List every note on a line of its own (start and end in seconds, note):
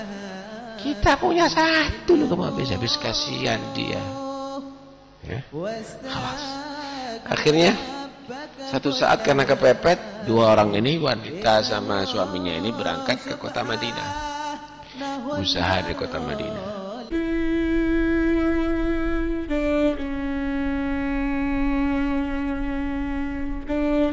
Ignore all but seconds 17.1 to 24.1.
17.11 19.48 E4
19.48 19.96 D4
19.97 23.66 C#4
23.68 24.12 D4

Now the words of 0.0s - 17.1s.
kita punya satu loh kamu habis habis kasihan dia. Ya? Awas. Akhirnya satu saat karena kepepet dua orang ini wanita sama suaminya ini berangkat ke kota Madinah. Usaha di kota Madinah.